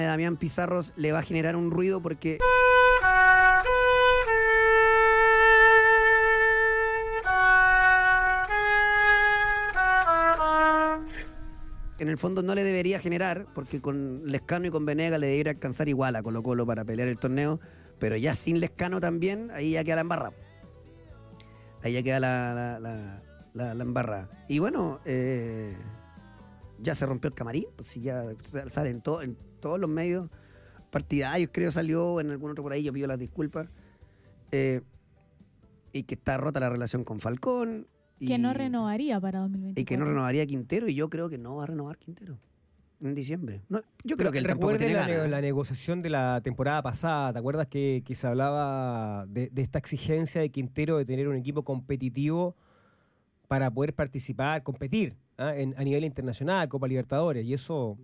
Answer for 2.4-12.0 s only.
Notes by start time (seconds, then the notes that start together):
2.40 B4
3.01 F#4
3.64 B4
4.25 A4
7.24 F#4
8.48 G#4
9.74 F#4
10.04 E4
10.37 D#4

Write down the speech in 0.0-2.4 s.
de Damián Pizarros le va a generar un ruido porque